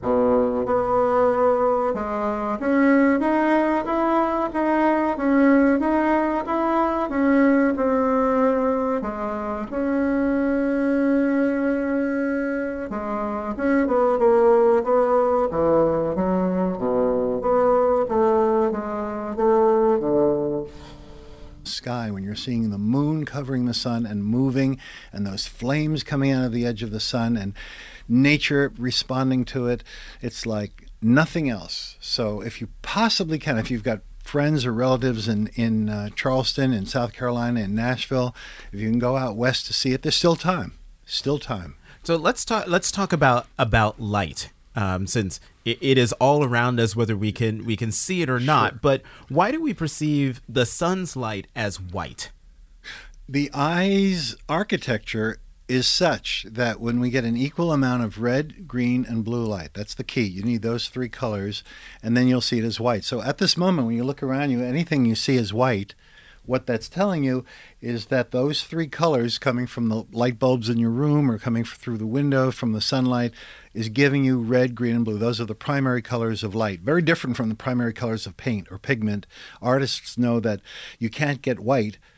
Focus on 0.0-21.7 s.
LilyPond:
\new Staff \with { instrumentName = "bassoon" } { \time 4/4 \tempo 4 = 93 b,4 b2 gis4 | cis'4 dis'4 e'4 dis'4 | cis'4 dis'4 e'4 cis'4 | c'2 gis4 cis'4~ |
cis'1 | gis4 cis'8 b8 ais4 b4 | e4 fis4 b,4 b4 | a4 gis4 a4 d4 | }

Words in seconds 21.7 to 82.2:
sky when you're seeing the moon covering the sun and moving and those flames coming out of the edge of the sun and nature responding to it. It's like nothing else. So if you possibly can if you've got friends or relatives in in uh, Charleston in South Carolina in Nashville if you can go out west to see it there's still time. Still time. So let's talk. Let's talk about about light, um, since it, it is all around us, whether we can we can see it or not. But why do we perceive the sun's light as white? the eye's architecture is such that when we get an equal amount of red, green, and blue light, that's the key. You need those three colors, and then you'll see it as white. So at this moment, when you look around you, anything you see is white, what that's telling you is that those three colors coming from the light bulbs in your room or coming through the window from the sunlight is giving you red, green, and blue. Those are the primary colors of light. Very different from the primary colors of paint or pigment. Artists know that you can't get white